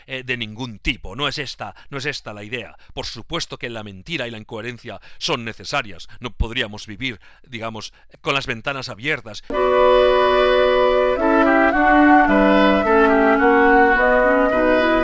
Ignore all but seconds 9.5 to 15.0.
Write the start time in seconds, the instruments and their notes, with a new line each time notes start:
9.50 bassoon B3, clarinet F#4, oboe B4, flute D5
11.16 bassoon C#4, clarinet E4, oboe A4, flute E5
11.45 oboe G4
11.71 bassoon D4, clarinet D4, oboe F#4, flute F#5
12.27 bassoon G3, oboe B4, flute E5
12.83 bassoon A3, clarinet C#4, oboe A4
13.08 oboe G4
13.38 bassoon A#3, oboe F#4, flute F#5
13.94 clarinet B3, bassoon B3, flute D#5
14.23 clarinet C#4
14.50 bassoon B2, clarinet D#4, oboe B4
14.79 clarinet E4